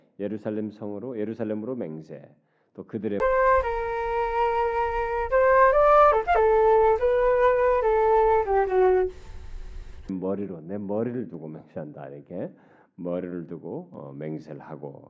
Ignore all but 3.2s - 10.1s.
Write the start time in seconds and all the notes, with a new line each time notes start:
3.20 C5
3.62 A#4
5.30 C5
5.72 D5
6.12 A4
6.26 F5
6.35 A4
6.99 B4
7.82 A4
8.45 G4
8.66 F#4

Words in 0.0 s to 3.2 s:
예루살렘 성으로 예루살렘으로 맹세, 또 그들의